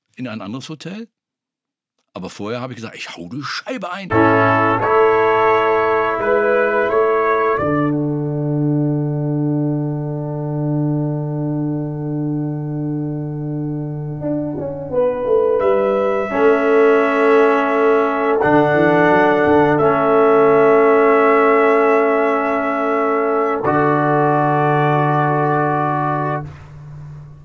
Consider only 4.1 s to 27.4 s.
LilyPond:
<<
  \new Staff \with { instrumentName = "trumpet" } { \time 4/4 \tempo 4 = 86 a'4 cis''2 b'4 | cis''4 d''8 fis''2~ fis''8~ | fis''1~ | fis''1~ |
fis''8 e''2.~ e''8~ | e''8 fis''2 e''4.~ | e''1 | d''1 | }
  \new Staff \with { instrumentName = "horn" } { \time 4/4 e'4 a'2 b'4 | a'1~ | a'1~ | a'2.~ a'8 b'8~ |
b'4. a'2~ a'8~ | a'1~ | a'1~ | a'1 | }
  \new Staff \with { instrumentName = "trombone" } { \time 4/4 cis'4 e'2.~ | e'4 d'2.~ | d'1~ | d'1~ |
d'4. cis'2~ cis'8~ | cis'8 d'2 cis'4.~ | cis'1 | fis'1 | }
  \new Staff \with { instrumentName = "tuba" } { \time 4/4 a,4 a2 gis4 | a4 d2.~ | d1~ | d2~ d8 d'8 cis'8 b8 |
a8 g4 a2~ a8~ | a8 d8 e8 fis8 d8 a4.~ | a1 | d1 | }
>>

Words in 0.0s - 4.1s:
in ein anderes Hotel. Aber vorher habe ich gesagt, ich hau die Scheibe ein.